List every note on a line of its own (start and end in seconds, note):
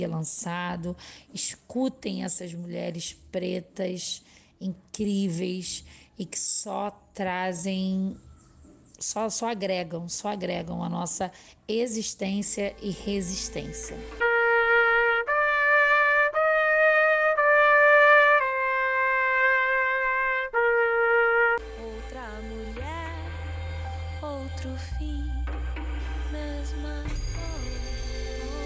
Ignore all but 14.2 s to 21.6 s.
14.20 15.25 A#4
15.27 16.32 D5
16.33 17.36 D#5
17.36 18.40 D5
18.40 20.50 C5
20.53 21.58 A#4